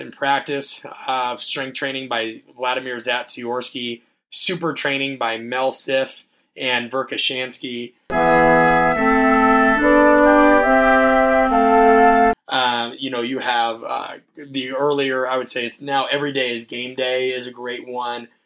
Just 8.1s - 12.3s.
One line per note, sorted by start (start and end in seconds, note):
8.10 8.95 E3
8.10 8.96 B3
8.10 8.95 G#4
8.10 9.80 E5
8.95 9.79 A3
8.95 9.75 C4
8.95 10.22 A4
9.75 10.64 B3
9.75 10.60 D4
9.75 10.62 D5
10.24 11.50 G4
10.62 11.48 C4
10.62 12.33 C4
10.62 11.47 E5
11.49 12.33 A3
11.49 12.33 A4
11.49 12.33 F5